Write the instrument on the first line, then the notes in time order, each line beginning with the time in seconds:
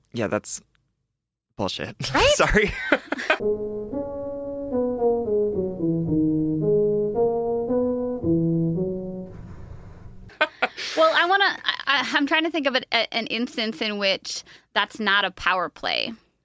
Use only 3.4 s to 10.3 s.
tuba
3.40 G#3
3.91 C#4
4.71 B3
4.98 A#3
5.25 G#3
5.54 F#3
5.79 E3
6.07 D#3
6.60 G#3
7.14 A#3
7.68 B3
8.23 E3
8.75 F#3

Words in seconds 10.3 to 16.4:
Well, I want to. I, I'm trying to think of a, an instance in which that's not a power play.